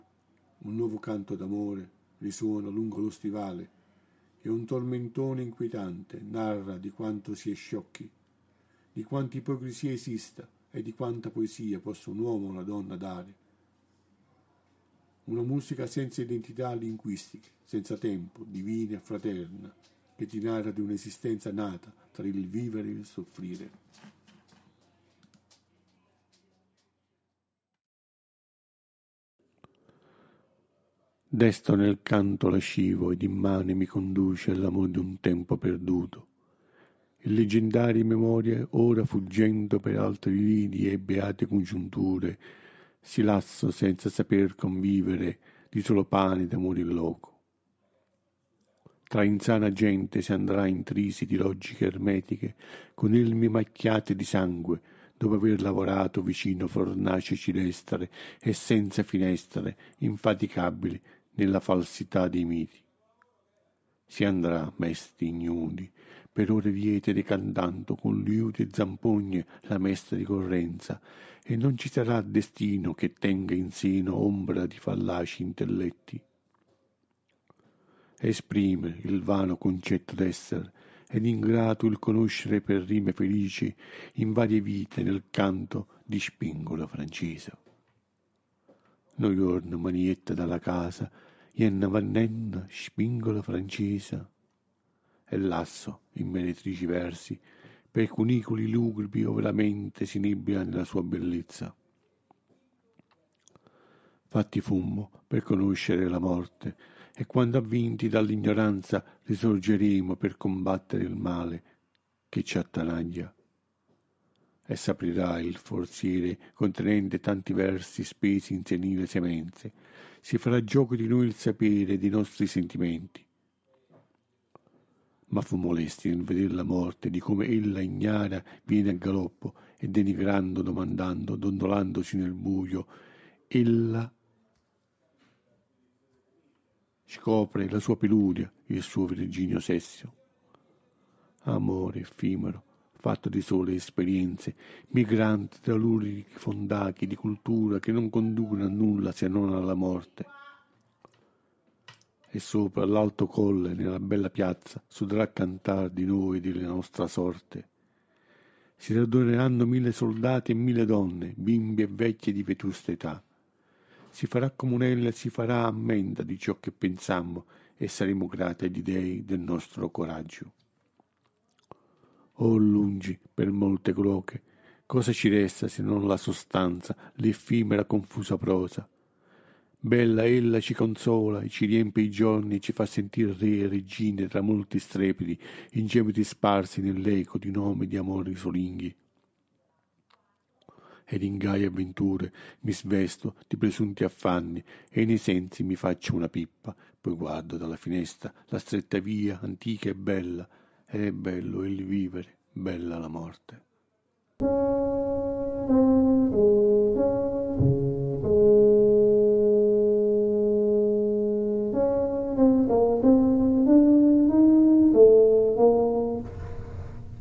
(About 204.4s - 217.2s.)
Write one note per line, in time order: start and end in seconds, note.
204.40 205.67 C#4
205.67 206.31 C4
206.32 206.95 G#3
206.95 207.59 C#4
207.59 208.23 C#3
208.23 211.72 G#3
211.72 212.36 C#4
212.36 212.68 C4
212.69 213.01 A#3
213.02 213.66 C4
213.66 214.28 D4
214.28 214.92 D#4
214.93 215.56 A3
215.56 216.20 A#3